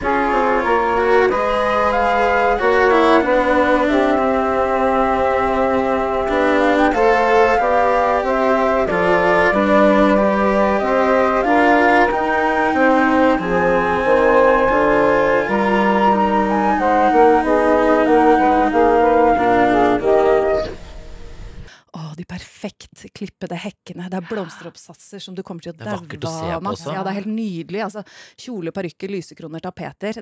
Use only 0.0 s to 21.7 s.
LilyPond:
<<
  \new Staff \with { instrumentName = "flute" } { \time 4/4 \tempo 4 = 93 cis''2 dis''4 f''4 | fis''2 e''2~ | e''2~ e''16 f''16 g''16 f''4~ f''16~ | f''8. e''4 d''2~ d''16~ |
d''8. dis''4 f''4 g''4~ g''16~ | g''8. gis''2.~ gis''16 | ais''4. gis''8 fis''4 dis''4 | fis''4 f''2 dis''4 | }
  \new Staff \with { instrumentName = "saxophone" } { \time 4/4 gis'4 ais'4 b'2 | cis''4 b'4 g'2~ | g'2~ g'8. c''4 d''16~ | d''8. c''4 a'4 b'4~ b'16~ |
b'8. c''4 ais'2 c''16~ | c''8. gis'4 c''2~ c''16 | ais'2 c''8 ais'8 gis'4 | ais'8 b'8 gis'8 b'8 ais'8 gis'8 g'4 | }
  \new Staff \with { instrumentName = "cello" } { \time 4/4 f'4. fis'8 gis'2 | fis'8 e'8 d'4. c'4.~ | c'4.~ c'16 d'4 a'4 g'16~ | g'4.~ g'16 f'4 d'4 g'16~ |
g'4.~ g'16 f'4 dis'4~ dis'16~ | dis'8. c'2 f'4~ f'16~ | f'4 dis'2.~ | dis'2 d'4 ais4 | }
  \new Staff \with { instrumentName = "bassoon" } { \time 4/4 cis'8 c'8 ais4 gis2 | ais4 b4 c'2~ | c'4.~ c'16 b4 a4 b16~ | b8. c'4 f4 g4~ g16~ |
g8. c'4 d'4 dis'4 c'16~ | c'8. f4 dis4 d4~ d16 | g2 gis8 ais8 b4 | ais8 gis8 ais4 ais,4 dis4 | }
>>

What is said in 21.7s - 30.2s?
å, de perfekt klippede hekkene. Det er blomsteroppsatser som du kommer til å daue av. Ja, det er helt nydelig. Altså, kjole, parykker, lysekroner, tapeter.